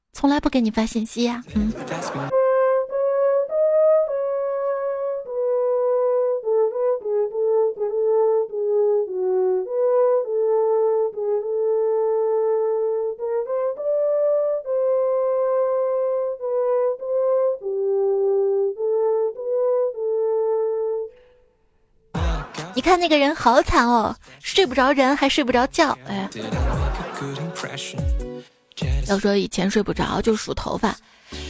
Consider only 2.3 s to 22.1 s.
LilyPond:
\new Staff \with { instrumentName = "horn" } { \time 4/4 \tempo 4 = 102 c''4 cis''4 dis''4 cis''4~ | cis''4 b'2 a'8 b'8 | gis'8 a'8. gis'16 a'4 gis'4 fis'8~ | fis'8 b'4 a'4. gis'8 a'8~ |
a'2~ a'8 ais'8 c''8 d''8~ | d''4 c''2. | b'4 c''4 g'2 | a'4 b'4 a'2 | }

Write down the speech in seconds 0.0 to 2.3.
从来不给你发信息呀，嗯，